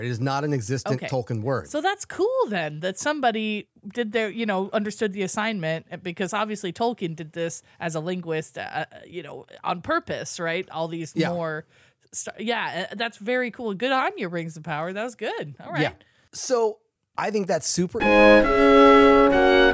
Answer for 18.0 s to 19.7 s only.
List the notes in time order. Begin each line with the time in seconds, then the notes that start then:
18.00 G#3 D#4 C5 G#5
18.42 C#4 G#4 E5
19.31 A#3 F#4 F#5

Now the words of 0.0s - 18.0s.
It is not an existent Okay. Tolkien word. so that's cool then that somebody did their you know understood the assignment because obviously Tolkien did this as a linguist uh, you know on purpose right all these Yeah. more st- yeah uh, that's very cool good on you Rings of Power that was good all right Yeah. So I think that's super